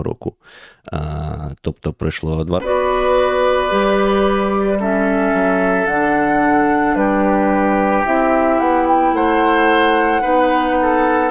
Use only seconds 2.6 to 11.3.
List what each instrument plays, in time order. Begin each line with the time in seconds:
2.60 bassoon B3, clarinet F#4, oboe B4, flute D5
3.69 bassoon G3, clarinet G4
4.80 clarinet C#4, oboe A4, flute E5
5.33 bassoon F#3
5.85 bassoon D3, clarinet D4, flute F#5
6.95 bassoon G3, oboe G4, flute B4
8.05 bassoon C4, clarinet E4, flute E5
8.59 bassoon B3, flute F#5
8.87 flute G5
9.12 bassoon A3, oboe C5, flute F#5
10.21 bassoon B3, clarinet D#4, oboe B4
10.81 oboe A4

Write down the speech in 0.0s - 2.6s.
року. А, Тобто пройшло два